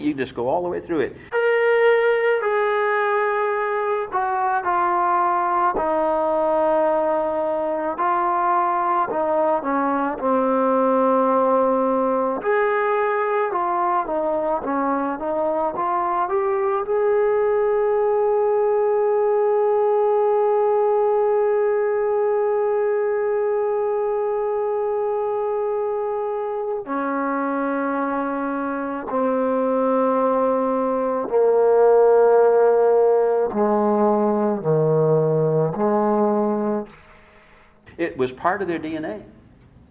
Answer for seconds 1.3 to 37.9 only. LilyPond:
\new Staff \with { instrumentName = "trombone" } { \time 4/4 \tempo 4 = 54 ais'4 gis'4. fis'8 f'4 | dis'2 f'4 dis'8 cis'8 | c'2 gis'4 f'8 dis'8 | cis'8 dis'8 f'8 g'8 gis'2~ |
gis'1~ | gis'2. cis'4~ | cis'4 c'2 ais4~ | ais4 gis4 dis4 gis4 | }